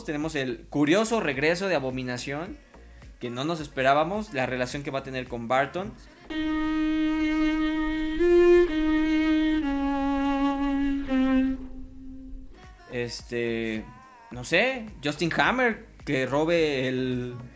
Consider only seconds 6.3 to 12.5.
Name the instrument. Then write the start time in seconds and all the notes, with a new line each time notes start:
viola
6.30 D#4
8.19 F4
8.68 D#4
9.61 C#4
11.07 C4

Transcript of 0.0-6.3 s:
Tenemos el curioso regreso de Abominación, que no nos esperábamos. La relación que va a tener con Barton.